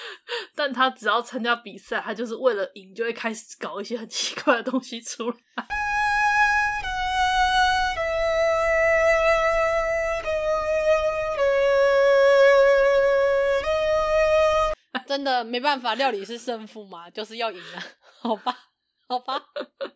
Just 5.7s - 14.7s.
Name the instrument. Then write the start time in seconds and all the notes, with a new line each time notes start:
violin
5.70 G#5
6.83 F#5
7.96 E5
10.24 D#5
11.37 C#5
13.63 D#5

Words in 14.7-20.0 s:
真的没办法，料理是胜负嘛，就是要赢啊，好吧，好吧，